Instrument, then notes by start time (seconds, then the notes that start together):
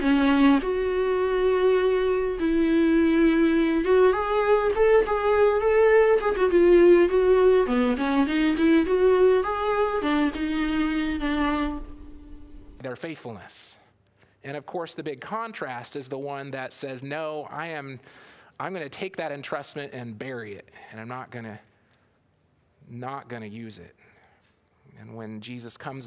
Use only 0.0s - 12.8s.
viola
0.00 C#4
0.61 F#4
2.39 E4
3.84 F#4
4.12 G#4
4.75 A4
5.06 G#4
5.60 A4
6.20 G#4
6.36 F#4
6.50 F4
7.09 F#4
7.66 B3
7.97 C#4
8.26 D#4
8.57 E4
8.85 F#4
9.43 G#4
10.01 D4
10.34 D#4
11.20 D4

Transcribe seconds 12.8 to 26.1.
their faithfulness. And of course, the big contrast is the one that says, No, I am I'm going to take that entrustment and bury it, and I'm not going to not going to use it. And when Jesus comes